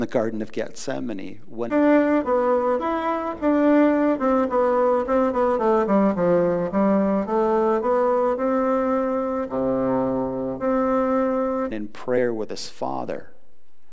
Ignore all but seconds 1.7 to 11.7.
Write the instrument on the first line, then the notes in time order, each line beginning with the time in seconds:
bassoon
1.70 D4
2.24 B3
2.79 E4
3.40 D4
4.19 C4
4.49 B3
5.07 C4
5.32 B3
5.58 A3
5.86 G3
6.15 F3
6.72 G3
7.26 A3
7.81 B3
8.36 C4
9.49 C3
10.59 C4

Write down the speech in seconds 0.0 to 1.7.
the Garden of Gethsemane when,